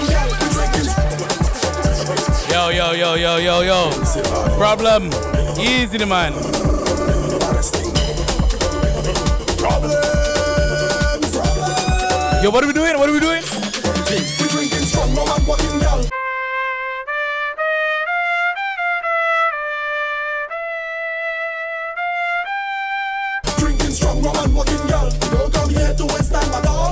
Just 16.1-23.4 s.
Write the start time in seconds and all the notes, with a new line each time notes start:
16.10 C5
17.06 D5
17.57 D#5
18.06 F5
18.55 G5
18.77 F5
19.02 E5
19.51 D5
20.49 E5
21.96 F5
22.45 G5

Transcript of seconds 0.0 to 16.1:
We drinking Yo, yo, yo, yo, yo, yo. Problem. Easy, man. Yo, what are we doing? What are we doing? We drinking strong rum and walking gal.